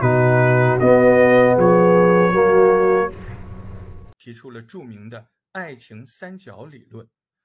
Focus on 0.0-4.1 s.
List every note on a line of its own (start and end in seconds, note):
0.00 0.78 B2
0.00 0.79 D#4
0.00 1.54 F#4
0.00 0.78 B4
0.79 2.32 B3
0.79 1.57 B3
0.79 1.56 D#5
1.55 2.32 F3
1.55 2.31 G#4
1.55 3.13 C#5
2.31 3.09 F#3
2.31 3.09 A#3
2.31 3.08 F#4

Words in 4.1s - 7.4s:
提出了著名的爱情三角理论。